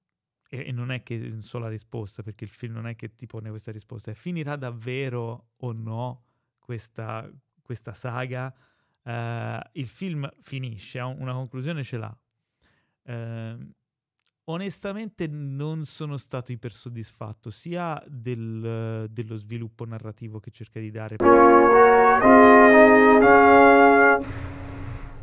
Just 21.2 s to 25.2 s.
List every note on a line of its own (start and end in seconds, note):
21.20 22.22 A#3
21.20 21.71 C#4
21.20 21.69 F4
21.20 22.20 C#5
21.69 22.22 F#4
21.69 22.19 A#4
22.20 23.22 C4
22.20 22.71 F4
22.20 24.22 G#4
22.20 23.20 D#5
22.71 23.20 D#4
23.20 24.20 C#4
23.20 24.23 C#4
23.20 24.21 F5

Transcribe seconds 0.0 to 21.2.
e, e non è che so la risposta, perché il film non è che ti pone questa risposta, è finirà davvero o no questa, questa saga? Eh, il film finisce, una conclusione ce l'ha. Eh, onestamente non sono stato ipersoddisfatto sia del, dello sviluppo narrativo che cerca di dare